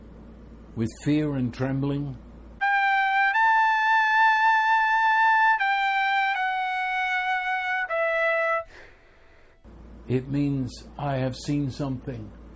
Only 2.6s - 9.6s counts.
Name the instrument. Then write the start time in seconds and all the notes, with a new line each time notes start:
trumpet
2.60 G5
3.34 A5
5.59 G5
6.35 F#5
7.89 E5